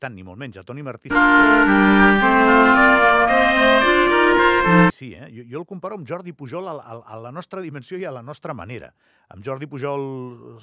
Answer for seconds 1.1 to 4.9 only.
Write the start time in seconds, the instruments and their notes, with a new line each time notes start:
1.10 cello A#3, clarinet D4, oboe F4, trumpet A#4
1.40 cello A3
1.65 cello G3, oboe G4
2.19 cello A3, clarinet C4, trumpet C5
2.46 oboe F4
2.73 cello A#3, trumpet D5
3.00 clarinet A#3
3.26 cello C4, oboe C5, trumpet D#5
3.56 clarinet A3
3.80 cello D4, clarinet F4, trumpet D5
4.10 cello D#4, oboe A#4
4.37 cello F4, trumpet C5
4.63 cello F3, clarinet D#4, oboe A4